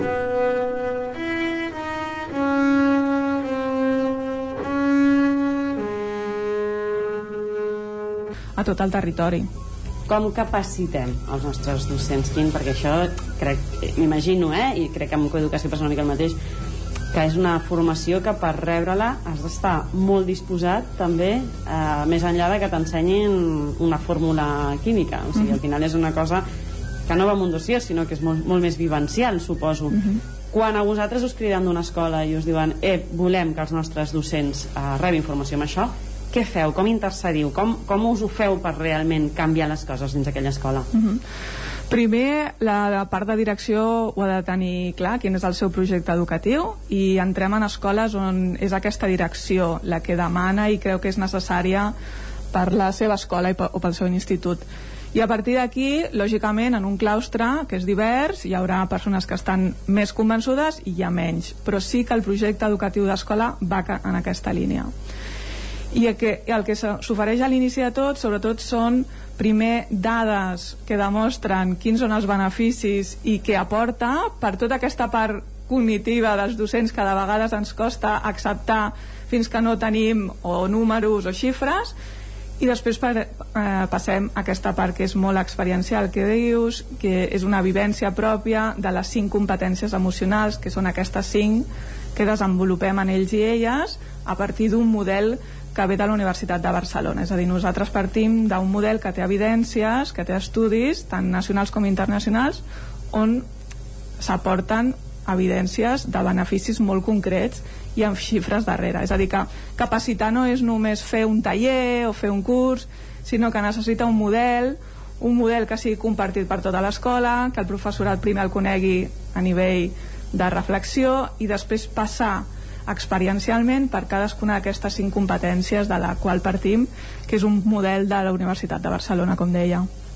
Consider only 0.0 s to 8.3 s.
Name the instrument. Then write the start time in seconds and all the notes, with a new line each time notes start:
double bass
0.00 B3
1.14 E4
1.72 D#4
2.30 C#4
3.42 C4
4.62 C#4
5.77 G#3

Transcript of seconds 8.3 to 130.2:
a tot el territori com capacitem els nostres docents, Quim? Perquè això, crec, m'imagino, eh? i crec que amb coeducació passa una mica el mateix, que és una formació que per rebre-la has d'estar molt disposat també, eh, més enllà de que t'ensenyin una fórmula química. O sigui, al final és una cosa que no va amb un dossier, sinó que és molt, molt més vivencial, suposo. Mm -hmm. Quan a vosaltres us criden d'una escola i us diuen eh, volem que els nostres docents eh, rebin informació amb això, què feu? Com intercediu? Com, com us ho feu per realment canviar les coses dins aquella escola? Mhm. -huh. Primer, la, la part de direcció ho ha de tenir clar, quin és el seu projecte educatiu, i entrem en escoles on és aquesta direcció la que demana i creu que és necessària per la seva escola i o pel seu institut. I a partir d'aquí, lògicament, en un claustre que és divers, hi haurà persones que estan més convençudes i hi ha menys, però sí que el projecte educatiu d'escola va en aquesta línia i el que, el que s'ofereix a l'inici de tot sobretot són primer dades que demostren quins són els beneficis i què aporta. Per tota aquesta part cognitiva dels docents que de vegades ens costa acceptar fins que no tenim o números o xifres i després per, eh, passem a aquesta part que és molt experiencial que dius, que és una vivència pròpia de les cinc competències emocionals que són aquestes cinc que desenvolupem en ells i elles a partir d'un model que ve de la Universitat de Barcelona. És a dir, nosaltres partim d'un model que té evidències, que té estudis tant nacionals com internacionals on s'aporten evidències de beneficis molt concrets i amb xifres darrere. És a dir, que capacitar no és només fer un taller o fer un curs, sinó que necessita un model, un model que sigui compartit per tota l'escola, que el professorat primer el conegui a nivell de reflexió i després passar experiencialment per cadascuna d'aquestes cinc competències de la qual partim, que és un model de la Universitat de Barcelona, com deia.